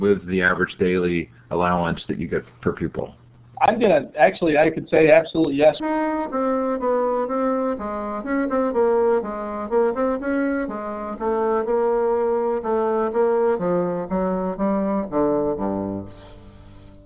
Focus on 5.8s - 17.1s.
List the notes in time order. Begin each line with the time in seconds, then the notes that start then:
5.80 D#4
6.31 C4
6.79 B3
7.27 C4
7.78 G#3
8.23 C#4
8.49 C4
8.73 A#3
9.21 G#3
9.69 A#3
9.94 C4
10.20 C#4
10.67 G#3
11.19 A3
11.64 A#3
12.62 A3
13.12 A#3
13.58 F3
14.09 F#3
14.56 G3
15.10 D3
15.56 G2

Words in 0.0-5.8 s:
with the average daily allowance that you get per pupil? I'm gonna actually I could say absolutely yes